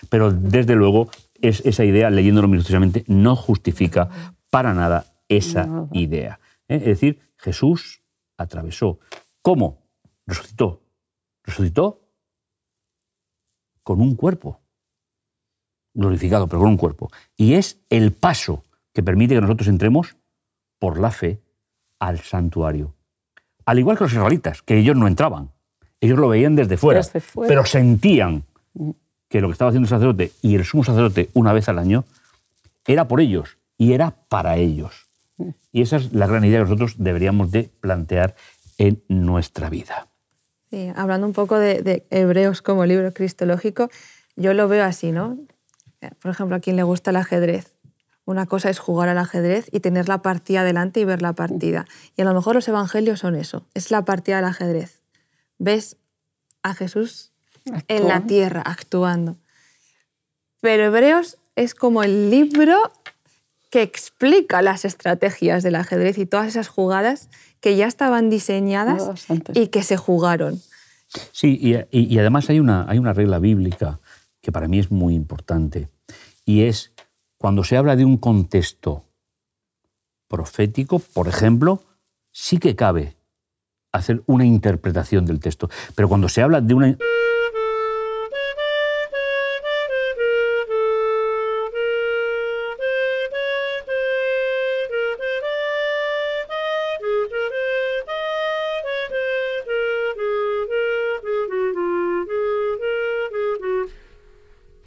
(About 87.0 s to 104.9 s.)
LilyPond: \new Staff \with { instrumentName = "clarinet" } { \time 4/4 \tempo 4 = 114 ais'4 a'4. cis''8 d''4 | cis''4 d''8 c''8 ais'4 a'4~ | a'4 ais'2 c''4 | cis''4 c''2 ais'8 c''8 |
d''2 dis''4 gis'8 ais'8 | c''4 dis''4. cis''8 c''4 | ais'4 gis'4 ais'4 gis'8 fis'8 | f'4 gis'4 ais'4 gis'8 fis'8 | }